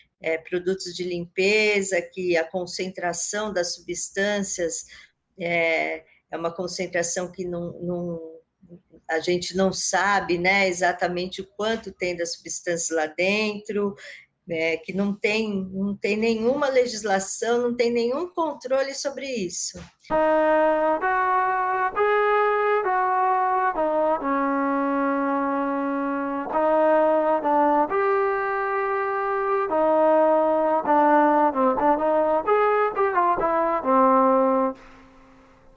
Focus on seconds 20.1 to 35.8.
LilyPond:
\new Staff \with { instrumentName = "trombone" } { \time 4/4 \tempo 4 = 131 dis'2 fis'2 | gis'2 fis'2 | dis'4 cis'2.~ | cis'2 dis'2 |
d'4 g'2.~ | g'4 dis'2~ dis'8 d'8~ | d'4 c'8 d'8 dis'4 gis'4 | g'8 f'8 e'4 c'2 | }